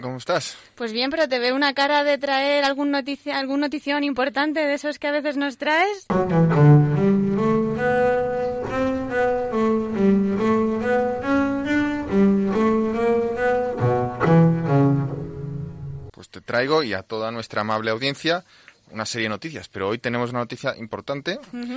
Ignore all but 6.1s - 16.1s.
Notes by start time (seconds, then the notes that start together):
6.10 F#3
6.30 E3
6.54 D3
6.94 G3
7.36 A3
7.76 B3
8.69 C4
9.10 B3
9.51 A3
9.95 G3
10.38 A3
10.81 B3
11.22 C#4
11.64 D4
12.09 G3
12.54 A3
12.94 A#3
13.36 B3
13.79 B2
14.24 E3
14.67 C#3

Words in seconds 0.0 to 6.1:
¿Cómo estás? Pues bien, pero te veo una cara de traer algún noticia, algún notición importante de esos que a veces nos traes.